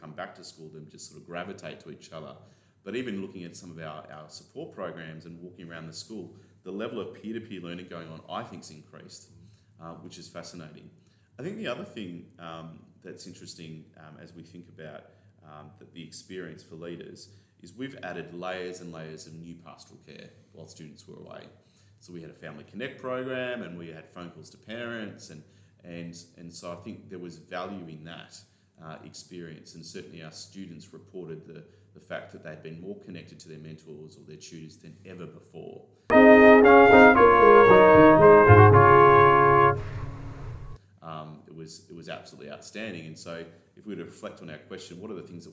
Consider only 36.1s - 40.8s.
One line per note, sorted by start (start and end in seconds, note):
36.10 36.62 C4
36.10 36.62 D#4
36.10 37.15 G#4
36.10 36.62 D#5
36.62 36.88 C#4
36.62 36.90 C#4
36.62 37.15 F5
36.91 37.17 C4
36.91 37.14 D#4
37.14 37.39 A#3
37.14 37.66 F4
37.14 38.20 A#4
37.14 38.19 C#5
37.39 37.65 G#3
37.67 37.93 F#3
37.67 38.47 D#4
37.94 38.17 D#3
38.17 38.43 G#3
38.17 39.75 G#4
38.17 38.72 C5
38.47 38.71 G#2
38.47 38.57 F4
38.57 38.70 F#4
38.71 39.74 C#3
38.71 39.76 F4
38.71 39.76 C#5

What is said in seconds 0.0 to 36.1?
come back to school, them just sort of gravitate to each other. But even looking at some of our, our support programs and walking around the school, the level of peer to peer learning going on, I think, is increased, uh, which is fascinating. I think the other thing um, that's interesting um, as we think about um, the, the, experience for leaders is we've added layers and layers of new pastoral care while students were away. So we had a Family Connect program and we had phone calls to parents, and, and, and so I think there was value in that. Uh, experience, and certainly our students reported the, the fact that they'd been more connected to their mentors or their tutors than ever before.